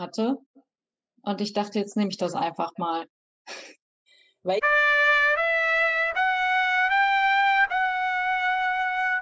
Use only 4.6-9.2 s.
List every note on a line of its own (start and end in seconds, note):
4.62 5.36 D5
5.36 6.13 E5
6.15 6.89 F#5
6.89 7.66 G5
7.69 9.22 F#5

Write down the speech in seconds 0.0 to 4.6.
hatte. Und ich dachte, jetzt nehme ich das einfach mal. Weil